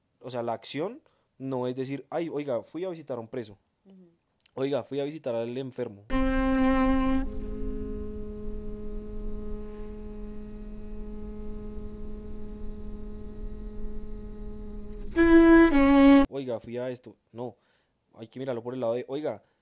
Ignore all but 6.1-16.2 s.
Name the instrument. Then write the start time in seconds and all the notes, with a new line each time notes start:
viola
6.10 C4
7.22 G#3
15.16 E4
15.71 C#4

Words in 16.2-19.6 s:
Oiga, fui a esto. No, hay que mirarlo por el lado de, oiga,